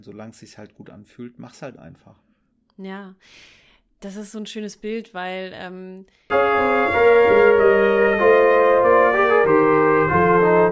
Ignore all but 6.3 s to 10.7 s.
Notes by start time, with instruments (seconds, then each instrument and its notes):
6.30 tuba C#4, trombone G#4, horn C#5, trumpet F5
6.58 tuba C4
6.93 tuba A#3, trombone A#4
7.29 tuba G#3
7.57 tuba G3, trumpet D#5
8.18 tuba A3, trombone F4, horn C5
8.82 tuba A#3, trumpet D5
9.13 trombone G4, horn A#4
9.29 trombone G#4
9.44 tuba D#3, trombone G4, trumpet C5
10.08 tuba F3, trombone F4, horn A4
10.41 trombone D#4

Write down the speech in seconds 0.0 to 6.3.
Solange es sich halt gut anfühlt, mach's halt einfach. Ja, das ist so ein schönes Bild, weil ähm,